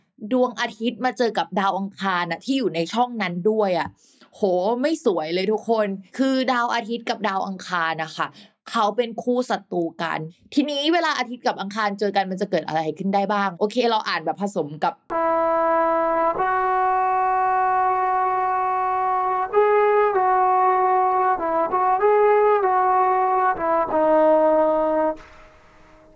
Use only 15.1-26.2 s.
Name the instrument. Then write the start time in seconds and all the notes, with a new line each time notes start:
trombone
15.10 E4
16.37 F#4
19.52 G#4
20.14 F#4
21.38 E4
21.71 F#4
22.00 G#4
22.62 F#4
23.56 E4
23.91 D#4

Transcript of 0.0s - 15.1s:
ดวงอาทิตย์มาเจอกับดาวอังคารนะที่อยู่ในช่องนั้นด้วยอะ่ะโหไม่สวยเลยทุกคนคือดาวอาทิตย์กับดาวอังคารนะคะเขาเป็นคู่ศัตรูกันทีนี้เวลาอาทิตย์กับอังคารเจอกันมันจะเกิดอะไรขึ้นได้บ้าง โอเค เราอ่านแบบผสมกับ